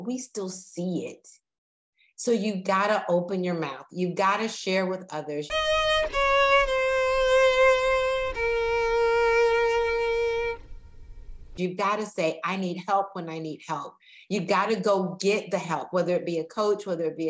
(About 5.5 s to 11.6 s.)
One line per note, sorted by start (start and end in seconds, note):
5.50 6.06 D#5
6.13 6.66 C#5
6.66 8.33 C5
8.34 10.56 A#4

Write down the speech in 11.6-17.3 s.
You've got to say, I need help when I need help. You got to go get the help, whether it be a coach, whether it be